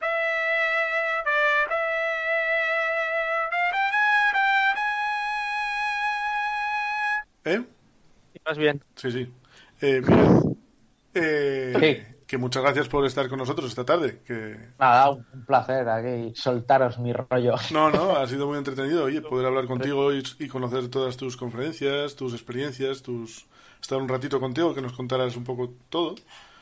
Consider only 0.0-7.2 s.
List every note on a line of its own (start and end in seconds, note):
0.01 1.25 E5
1.25 1.66 D5
1.69 3.51 E5
3.51 3.72 F5
3.72 3.91 G5
3.91 4.33 G#5
4.33 4.75 G5
4.75 7.23 G#5